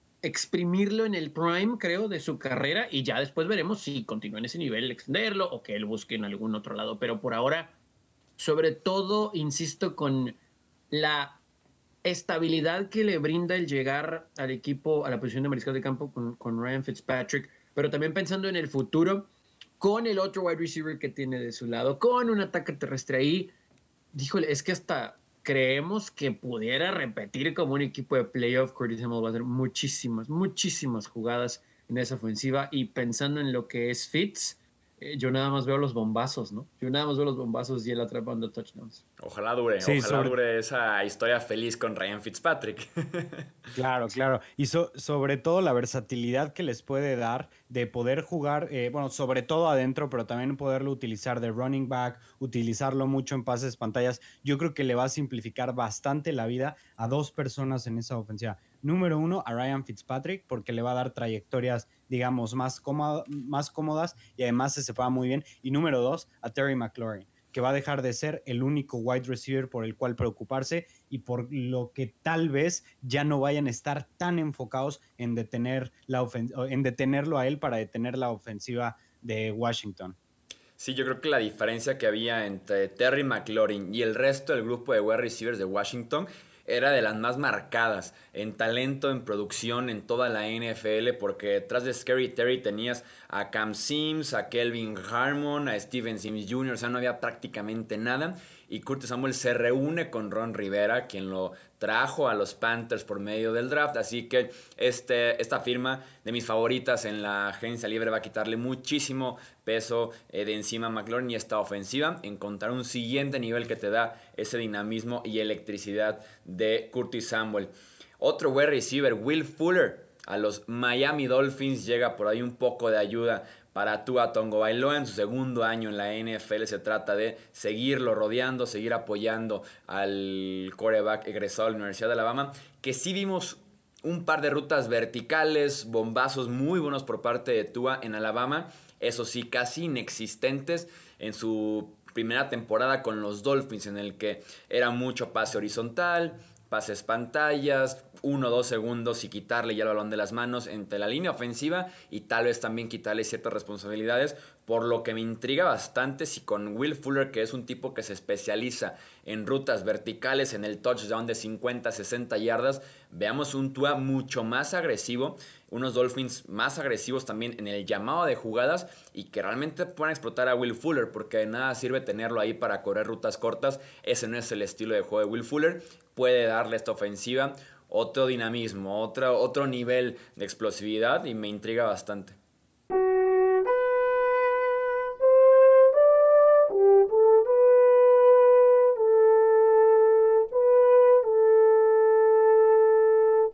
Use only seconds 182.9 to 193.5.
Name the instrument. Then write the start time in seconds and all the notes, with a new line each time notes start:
horn
182.90 F#4
183.65 B4
185.20 C5
185.93 D5
186.70 G4
187.08 A4
187.45 B4
188.96 A4
190.51 B4
191.23 A4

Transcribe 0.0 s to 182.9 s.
exprimirlo en el prime, creo, de su carrera y ya después veremos si continúa en ese nivel, extenderlo o que él busque en algún otro lado. Pero por ahora, sobre todo, insisto, con la estabilidad que le brinda el llegar al equipo, a la posición de mariscal de campo con, con Ryan Fitzpatrick, pero también pensando en el futuro, con el otro wide receiver que tiene de su lado, con un ataque terrestre ahí, díjole, es que hasta creemos que pudiera repetir como un equipo de playoff. Curtis Samuel va a hacer muchísimas, muchísimas jugadas en esa ofensiva y pensando en lo que es Fitz, eh, yo nada más veo los bombazos, ¿no? Yo nada más veo los bombazos y él atrapando touchdowns. Ojalá dure, ojalá dure esa historia feliz con Ryan Fitzpatrick. claro, claro. Y sobre todo la versatilidad que les puede dar de poder jugar, eh, bueno, sobre todo adentro, pero también poderlo utilizar de running back, utilizarlo mucho en pases pantallas. Yo creo que le va a simplificar bastante la vida a dos personas en esa ofensiva. Número uno, a Ryan Fitzpatrick, porque le va a dar trayectorias, digamos, más, más cómodas y además se separa muy bien. Y número dos, a Terry McLaurin, que va a dejar de ser el único wide receiver por el cual preocuparse y por lo que tal vez ya no vayan a estar tan enfocados en, detener la en detenerlo a él para detener la ofensiva de Washington. Sí, yo creo que la diferencia que había entre Terry McLaurin y el resto del grupo de wide receivers de Washington era de las más marcadas en talento, en producción, en toda la NFL, porque detrás de Scary Terry tenías a Cam Sims, a Kelvin Harmon, a Steven Sims Jr., o sea, no había prácticamente nada y Curtis Samuel se reúne con Ron Rivera, quien lo trajo a los Panthers por medio del draft. Así que este, esta firma de mis favoritas en la agencia libre va a quitarle muchísimo peso eh, de encima a McLaurin y esta ofensiva. Encontrar un siguiente nivel que te da ese dinamismo y electricidad de Curtis Samuel. Otro wide receiver, Will Fuller. A los Miami Dolphins llega por ahí un poco de ayuda para Tua Tongo Bailoa. En su segundo año en la NFL se trata de seguirlo rodeando, seguir apoyando al coreback egresado de la Universidad de Alabama, que sí vimos un par de rutas verticales, bombazos muy buenos por parte de Tua en Alabama, eso sí, casi inexistentes en su primera temporada con los Dolphins, en el que era mucho pase horizontal, pases pantallas, uno o dos segundos y quitarle ya el balón de las manos entre la línea ofensiva y tal vez también quitarle ciertas responsabilidades, por lo que me intriga bastante si con Will Fuller, que es un tipo que se especializa en rutas verticales, en el touchdown de 50, 60 yardas, veamos un Tua mucho más agresivo, unos Dolphins más agresivos también en el llamado de jugadas y que realmente puedan explotar a Will Fuller, porque de nada sirve tenerlo ahí para correr rutas cortas, ese no es el estilo de juego de Will Fuller, puede darle esta ofensiva otro dinamismo, otro, otro nivel de explosividad y me intriga bastante.